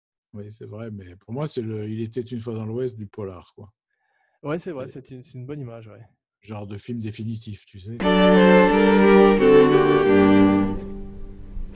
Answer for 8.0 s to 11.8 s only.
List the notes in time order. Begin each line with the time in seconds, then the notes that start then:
8.00 F#3 D4 A4 D5
8.35 C5
8.69 G3 A#4
9.02 G4
9.37 D3 C4 F#4 A4
9.70 A#3 G4
10.06 G2 D4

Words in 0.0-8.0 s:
Oui, c'est vrai, mais pour moi, c'est le, il était une fois dans l'Ouest du polar, quoi. Ouais, c'est vrai, C'est- c'est une, c'est une bonne image, ouais. Genre de film définitif, tu sais.